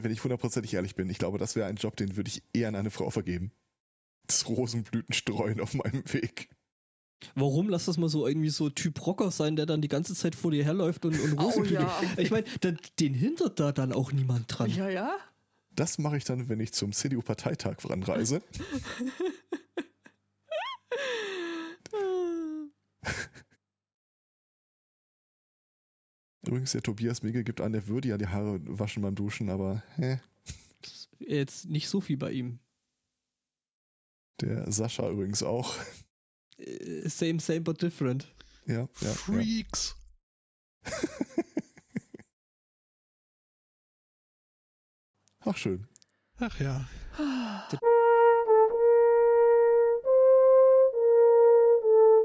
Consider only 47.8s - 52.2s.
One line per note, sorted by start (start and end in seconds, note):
47.82 48.46 A#4
48.46 48.68 A4
48.70 50.03 A#4
50.04 50.93 C5
50.93 51.81 A#4
51.81 52.24 A4